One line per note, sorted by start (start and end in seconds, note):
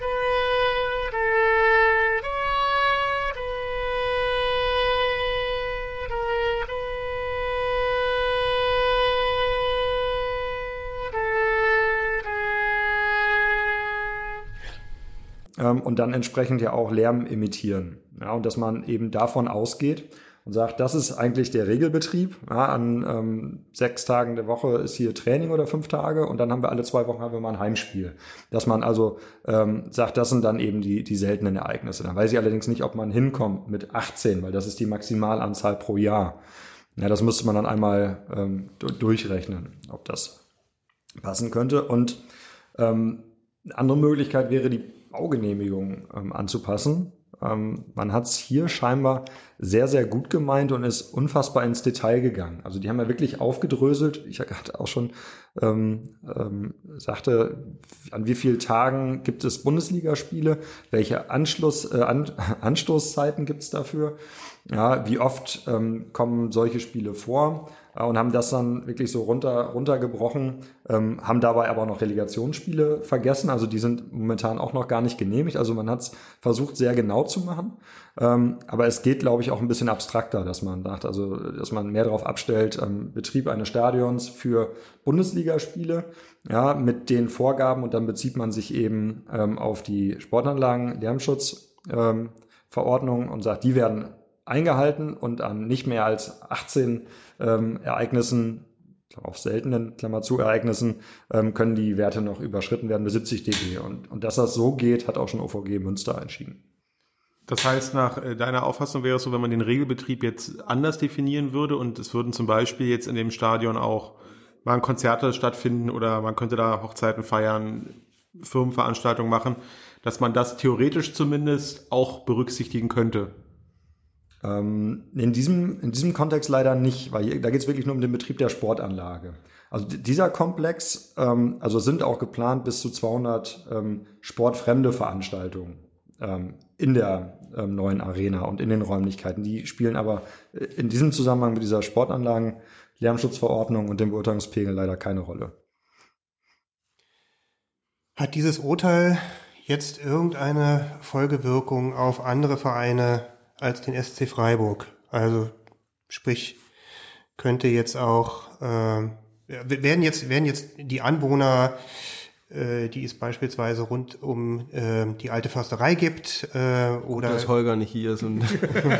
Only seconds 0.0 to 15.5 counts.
0.00 1.11 B4
1.12 2.22 A4
2.22 3.33 C#5
3.35 6.09 B4
6.09 6.65 A#4
6.67 11.12 B4
11.12 12.23 A4
12.24 14.46 G#4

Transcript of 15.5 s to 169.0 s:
ähm, und dann entsprechend ja auch Lärm emittieren. Ja, und dass man eben davon ausgeht, und sagt, das ist eigentlich der Regelbetrieb. Ja, an ähm, sechs Tagen der Woche ist hier Training oder fünf Tage und dann haben wir alle zwei Wochen haben wir mal ein Heimspiel. Dass man also ähm, sagt, das sind dann eben die, die seltenen Ereignisse. Dann weiß ich allerdings nicht, ob man hinkommt mit 18, weil das ist die Maximalanzahl pro Jahr. Ja, das müsste man dann einmal ähm, du- durchrechnen, ob das passen könnte. Und ähm, eine andere Möglichkeit wäre, die Baugenehmigung ähm, anzupassen. Ähm, man hat es hier scheinbar sehr, sehr gut gemeint und ist unfassbar ins Detail gegangen. Also die haben ja wirklich aufgedröselt. Ich hatte auch schon ähm, ähm, sagte, an wie vielen Tagen gibt es Bundesligaspiele, welche Anschluss, äh, an, Anstoßzeiten gibt es dafür, ja, wie oft ähm, kommen solche Spiele vor und haben das dann wirklich so runter runtergebrochen, ähm, haben dabei aber noch Relegationsspiele vergessen, also die sind momentan auch noch gar nicht genehmigt, also man hat es versucht sehr genau zu machen, ähm, aber es geht, glaube ich, auch ein bisschen abstrakter, dass man sagt, also dass man mehr darauf abstellt, ähm, Betrieb eines Stadions für Bundesligaspiele, ja, mit den Vorgaben. Und dann bezieht man sich eben ähm, auf die Sportanlagen, Lärmschutz. Ähm, Verordnung und sagt, die werden eingehalten und an nicht mehr als 18 ähm, Ereignissen, auf seltenen, Klammer zu, Ereignissen, ähm, können die Werte noch überschritten werden bis 70 dB. Und, und dass das so geht, hat auch schon OVG Münster entschieden. Das heißt, nach äh, deiner Auffassung wäre es so, wenn man den Regelbetrieb jetzt anders definieren würde und es würden zum Beispiel jetzt in dem Stadion auch mal Konzerte stattfinden oder man könnte da Hochzeiten feiern, Firmenveranstaltungen machen, dass man das theoretisch zumindest auch berücksichtigen könnte. Ähm, in, diesem, in diesem Kontext leider nicht, weil hier, da geht es wirklich nur um den Betrieb der Sportanlage. Also dieser Komplex, ähm, also sind auch geplant bis zu 200 ähm, sportfremde Veranstaltungen ähm, in der ähm, neuen Arena und in den Räumlichkeiten. Die spielen aber äh, in diesem Zusammenhang mit dieser Sportanlagen, Lärmschutzverordnung und dem Beurteilungspegel leider keine Rolle. Hat dieses Urteil jetzt irgendeine Folgewirkung auf andere Vereine als den SC Freiburg? Also sprich, könnte jetzt auch äh, werden jetzt werden jetzt die Anwohner äh, die es beispielsweise rund um äh, die alte Försterei gibt. Äh, oder Dass Holger nicht hier ist und